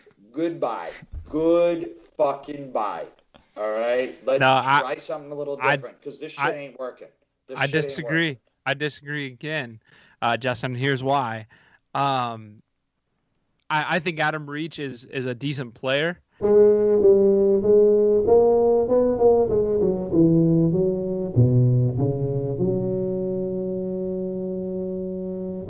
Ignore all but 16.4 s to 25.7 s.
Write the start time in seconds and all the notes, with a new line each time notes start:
16.41 G#3
17.01 G3
17.62 G#3
18.27 A#3
18.88 B3
19.18 A#3
19.49 G#3
19.80 F#3
20.12 E3
20.72 F#3
21.35 B2
21.98 C#3
22.58 F#3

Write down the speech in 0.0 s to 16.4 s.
goodbye. Good fucking bye. All right, let's no, try something a little different because this shit I, ain't working. This I disagree. I disagree again, uh, Justin. Here's why. Um, I, I think Adam Reach is is a decent player.